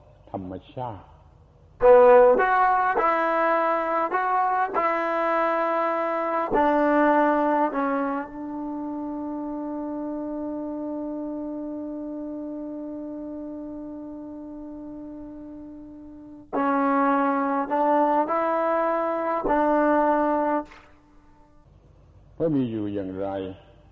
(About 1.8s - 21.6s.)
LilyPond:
\new Staff \with { instrumentName = "trombone" } { \time 4/4 \tempo 4 = 102 b4 fis'4 e'2 | fis'4 e'2. | d'2 cis'4 d'4~ | d'1~ |
d'1~ | d'1~ | d'4 cis'2 d'4 | e'2 d'2 | }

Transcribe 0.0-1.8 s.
ธรรมชาติ